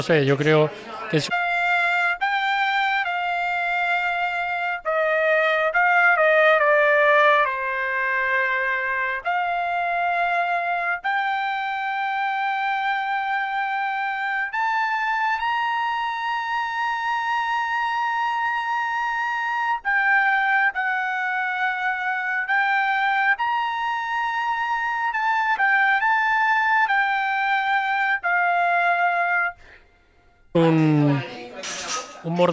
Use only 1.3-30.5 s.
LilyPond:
\new Staff \with { instrumentName = "trumpet" } { \time 4/4 \tempo 4 = 68 f''4 g''4 f''2 | dis''4 f''8 dis''8 d''4 c''4~ | c''4 f''2 g''4~ | g''2. a''4 |
ais''1~ | ais''4 g''4 fis''2 | g''4 ais''2 a''8 g''8 | a''4 g''4. f''4. | }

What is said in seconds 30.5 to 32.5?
un, un,